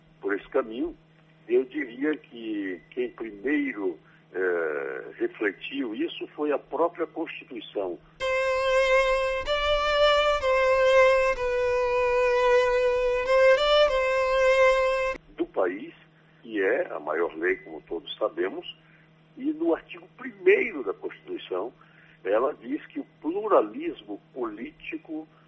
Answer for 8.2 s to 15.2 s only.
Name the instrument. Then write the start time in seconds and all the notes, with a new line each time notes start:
violin
8.20 C5
9.45 D5
10.40 C5
11.36 B4
13.25 C5
13.57 D5
13.88 C5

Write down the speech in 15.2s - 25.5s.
do país, que é a maior lei, como todos sabemos, e no artigo 1 da Constituição, ela diz que o pluralismo político